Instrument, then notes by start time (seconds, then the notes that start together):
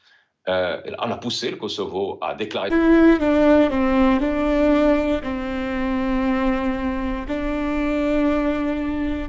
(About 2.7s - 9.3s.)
viola
2.70 E4
3.19 D4
3.70 C4
4.20 D4
5.22 C4
7.27 D4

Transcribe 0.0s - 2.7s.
Euh, on a poussé le Kosovo à déclarer